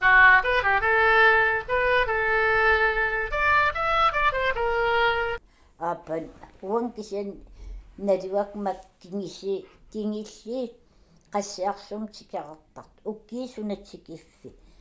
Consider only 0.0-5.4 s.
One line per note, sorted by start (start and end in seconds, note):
0.01 0.42 F#4
0.43 0.62 B4
0.62 0.81 G4
0.81 1.63 A4
1.68 2.07 B4
2.07 3.31 A4
3.31 3.72 D5
3.74 4.12 E5
4.12 4.32 D5
4.32 4.53 C5
4.55 5.38 A#4